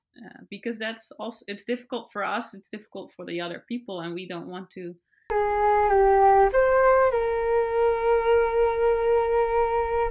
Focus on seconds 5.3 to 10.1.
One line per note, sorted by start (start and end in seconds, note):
5.30 5.89 G#4
5.89 6.49 G4
6.52 7.11 C5
7.11 10.11 A#4